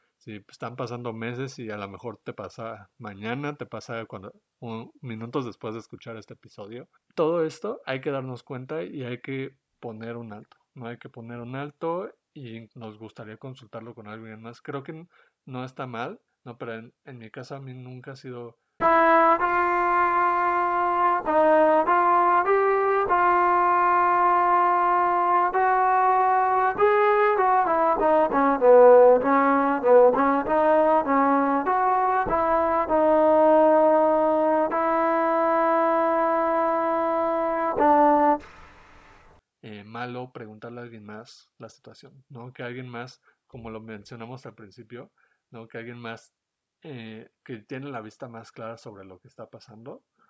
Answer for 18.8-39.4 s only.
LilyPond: \new Staff \with { instrumentName = "trombone" } { \time 4/4 \tempo 4 = 98 e'4 f'2. | dis'4 f'4 g'4 f'4~ | f'2. fis'4~ | fis'4 gis'4 fis'8 e'8 dis'8 cis'8 |
b4 cis'4 b8 cis'8 dis'4 | cis'4 fis'4 e'4 dis'4~ | dis'2 e'2~ | e'2. d'4 | }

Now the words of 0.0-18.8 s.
si están pasando meses y a lo mejor te pasa mañana, te pasa cuando minutos después de escuchar este episodio. Todo esto hay que darnos cuenta y hay que poner un alto. No hay que poner un alto y nos gustaría consultarlo con alguien más. Creo que no está mal no, pero en, mi caso a mí nunca ha sido